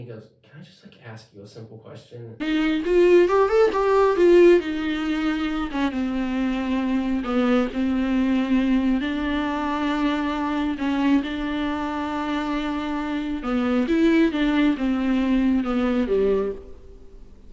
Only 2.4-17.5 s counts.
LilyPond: \new Staff \with { instrumentName = "viola" } { \time 4/4 \tempo 4 = 136 dis'4 f'4 g'8 a'8 g'4 | f'4 dis'2~ dis'8 cis'8 | c'2. b4 | c'2. d'4~ |
d'2. cis'4 | d'1~ | d'4 b4 e'4 d'4 | c'2 b4 g4 | }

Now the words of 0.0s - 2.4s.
he goes, "Can I just like ask you a simple question?"